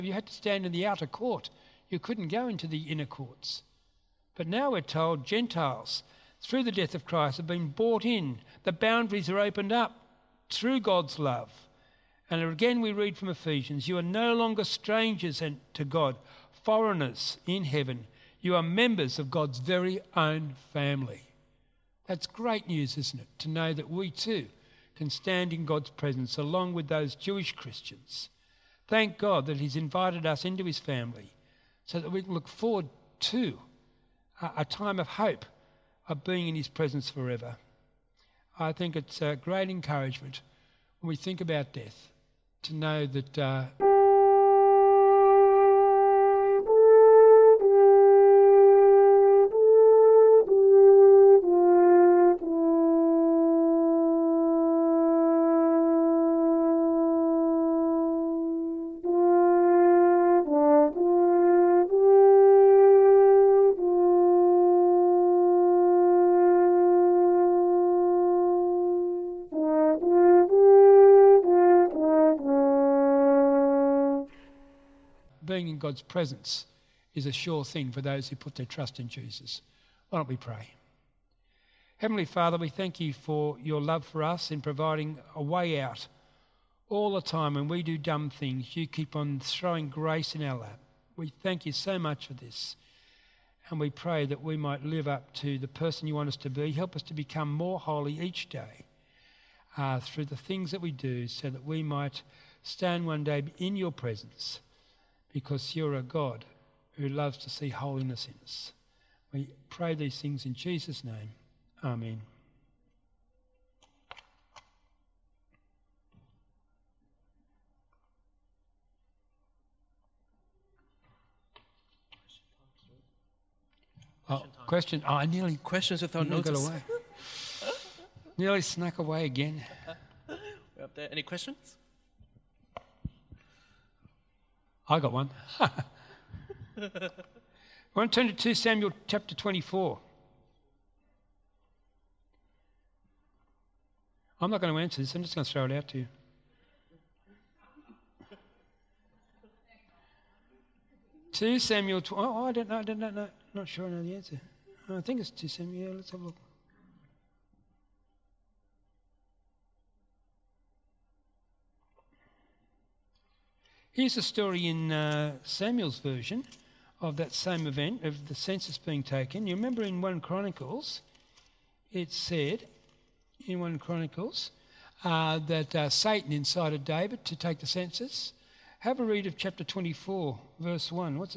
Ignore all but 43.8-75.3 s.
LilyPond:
\new Staff \with { instrumentName = "horn" } { \time 4/4 \tempo 4 = 63 g'2. a'4 | g'2 a'4 g'4 | f'4 e'2.~ | e'1 |
f'4. d'8 f'4 g'4~ | g'4 f'2.~ | f'2. dis'8 f'8 | g'4 f'8 dis'8 cis'2 | }